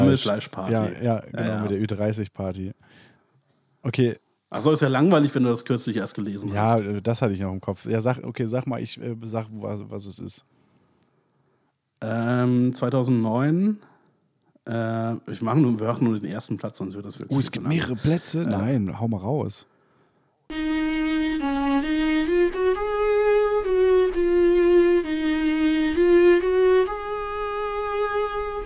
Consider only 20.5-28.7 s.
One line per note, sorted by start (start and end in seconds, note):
20.50 21.40 D#4
21.40 21.83 C#4
21.83 22.27 D#4
22.27 22.50 F4
22.53 22.75 F#4
22.75 23.64 G#4
23.64 24.10 F#4
24.14 25.04 F4
25.04 25.95 D#4
25.95 26.40 F4
26.40 26.86 F#4
26.86 28.65 G#4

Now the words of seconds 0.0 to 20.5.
Gammelfleischparty. Ja, ja, genau, ja, ja. mit der Ü30-Party. Okay. Achso, ist ja langweilig, wenn du das kürzlich erst gelesen ja, hast. Ja, das hatte ich noch im Kopf. Ja, sag, okay, sag mal, ich äh, sag, was, was es ist. Ähm, 2009. Äh, ich mache nur, wir nur den ersten Platz, sonst wird das wirklich. Oh, es gibt mehrere Plätze? Nein, hau mal raus.